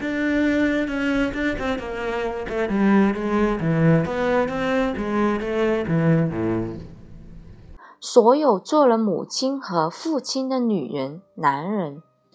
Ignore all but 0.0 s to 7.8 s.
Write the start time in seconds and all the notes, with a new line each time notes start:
0.00 D4
0.87 C#4
1.34 D4
1.58 C4
1.78 A#3
2.49 A3
2.69 G3
3.14 G#3
3.60 E3
4.05 B3
4.48 C4
4.97 G#3
5.40 A3
5.87 E3
6.30 A2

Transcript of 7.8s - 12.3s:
所有做了母亲和父亲的女人、男人，